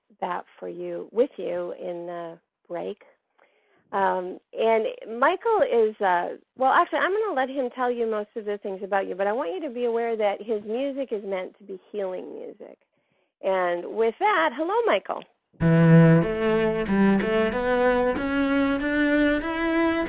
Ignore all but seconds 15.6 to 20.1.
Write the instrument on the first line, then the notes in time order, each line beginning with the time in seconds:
cello
15.60 E3
16.22 A3
16.88 G3
17.21 A3
17.52 B3
18.17 C#4
18.80 D4
19.41 E4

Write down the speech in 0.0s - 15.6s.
that for you with you in the break um, and Michael is, uh, well, actually, I'm going to let him tell you most of the things about you, but I want you to be aware that his music is meant to be healing music. And with that, hello, Michael.